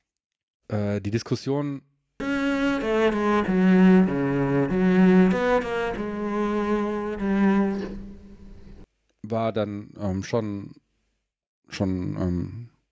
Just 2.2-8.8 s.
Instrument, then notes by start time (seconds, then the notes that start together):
cello
2.20 C#4
2.81 A3
3.12 G#3
3.47 F#3
4.07 C#3
4.69 F#3
5.31 B3
5.61 A#3
5.96 G#3
7.18 G3